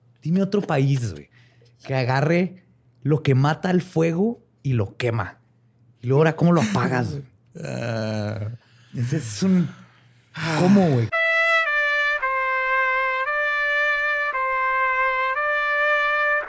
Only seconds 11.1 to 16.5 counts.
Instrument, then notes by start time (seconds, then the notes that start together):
trumpet
11.11 E5
11.65 D5
12.22 C5
13.25 D5
14.33 C5
15.35 D5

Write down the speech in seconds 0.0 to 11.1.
Dime otro país, güey, que agarre lo que mata al fuego y lo quema. Y luego ahora, ¿cómo lo apagas? güey? Ah, es un... ¿Cómo, güey?